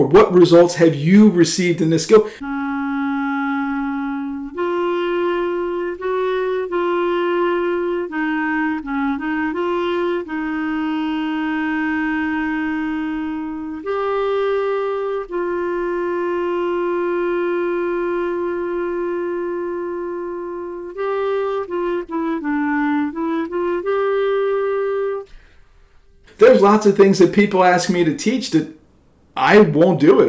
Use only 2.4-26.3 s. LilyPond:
\new Staff \with { instrumentName = "clarinet" } { \time 4/4 \tempo 4 = 84 cis'2. f'4~ | f'4 fis'4 f'2 | dis'4 cis'8 dis'8 f'4 dis'4~ | dis'1 |
g'2 f'2~ | f'1~ | f'2 g'4 f'8 e'8 | d'4 e'8 f'8 g'2 | }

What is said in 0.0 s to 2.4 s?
What results have you received in this skill?